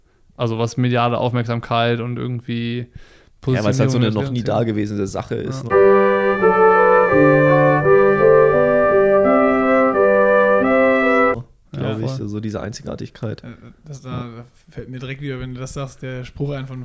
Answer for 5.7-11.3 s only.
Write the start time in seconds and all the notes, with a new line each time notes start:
5.70 G3 G4 B4 D5
6.40 F#3 A4
6.75 B4
7.08 D3 G4 C5
7.48 F#4
7.80 G3 G4 B4
8.18 A3 C5
8.50 B3 D5
8.89 G3
9.23 C4 E5
9.59 C5
9.92 G3 B4 D5
10.59 C4 E5
10.67 C5
11.02 B4